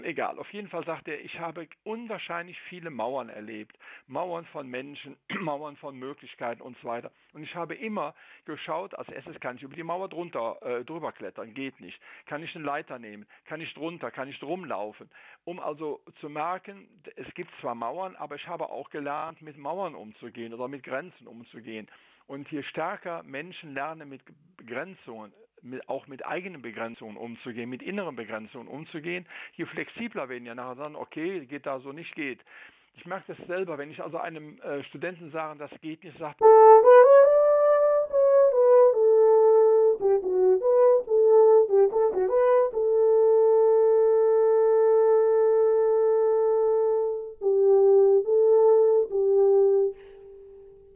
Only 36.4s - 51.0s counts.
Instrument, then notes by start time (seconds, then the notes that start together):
horn
36.41 A4
36.83 B4
37.03 C#5
37.24 D5
38.10 C#5
38.51 B4
38.93 A4
40.00 G4
40.22 F#4
40.61 B4
41.07 A4
41.68 G4
41.91 A4
42.13 F#4
42.28 B4
42.73 A4
47.41 G4
48.24 A4
49.10 G4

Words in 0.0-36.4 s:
Egal, auf jeden Fall sagt er, ich habe unwahrscheinlich viele Mauern erlebt. Mauern von Menschen, Mauern von Möglichkeiten und so weiter. Und ich habe immer geschaut, als erstes kann ich über die Mauer drunter, äh, drüber klettern, geht nicht. Kann ich eine Leiter nehmen, kann ich drunter, kann ich drum laufen. Um also zu merken, es gibt zwar Mauern, aber ich habe auch gelernt, mit Mauern umzugehen oder mit Grenzen umzugehen. Und je stärker Menschen lernen, mit Begrenzungen, mit, auch mit eigenen Begrenzungen umzugehen, mit inneren Begrenzungen umzugehen, je flexibler werden ja nachher dann, okay, geht da so nicht, geht. Ich merke das selber, wenn ich also einem äh, Studenten sage, das geht nicht, sagt